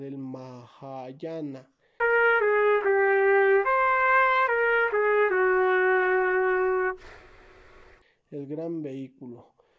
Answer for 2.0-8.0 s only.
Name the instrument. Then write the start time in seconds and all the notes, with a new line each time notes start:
trumpet
2.00 A#4
2.41 G#4
2.84 G4
3.64 C5
4.48 A#4
4.92 G#4
5.30 F#4